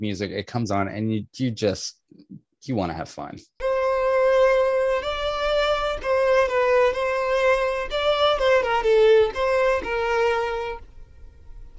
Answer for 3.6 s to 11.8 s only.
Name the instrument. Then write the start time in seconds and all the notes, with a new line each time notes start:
violin
3.60 C5
5.02 D5
6.02 C5
6.48 B4
6.93 C5
7.91 D5
8.39 C5
8.62 A#4
8.83 A4
9.34 C5
9.83 A#4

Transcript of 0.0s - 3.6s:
music, it comes on, and you you just you want to have fun.